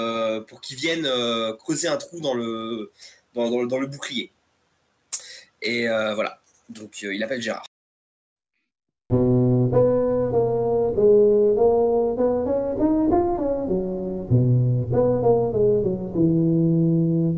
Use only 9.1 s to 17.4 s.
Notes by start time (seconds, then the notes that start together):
9.10 B2
9.72 B3
10.32 A#3
10.96 G#3
11.56 A#3
12.17 B3
12.45 C#4
12.79 D#4
13.11 F4
13.37 C#4
13.68 F#3
14.30 B2
14.92 B3
15.22 A#3
15.53 G#3
15.83 F#3
16.14 E3